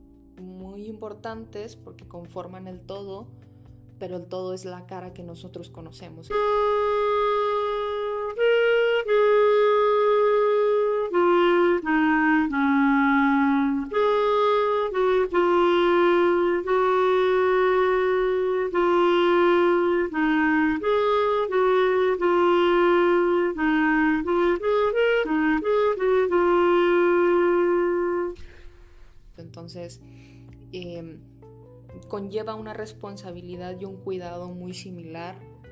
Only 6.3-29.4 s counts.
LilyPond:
\new Staff \with { instrumentName = "clarinet" } { \time 4/4 \tempo 4 = 87 gis'2. ais'4 | gis'2. f'4 | dis'4 cis'2 gis'4~ | gis'8 fis'8 f'2 fis'4~ |
fis'2 f'2 | dis'4 gis'4 fis'4 f'4~ | f'4 dis'4 f'8 gis'8 ais'8 dis'8 | gis'8 fis'8 f'2. | }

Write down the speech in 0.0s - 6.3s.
muy importantes porque conforman el todo, pero el todo es la cara que nosotros conocemos.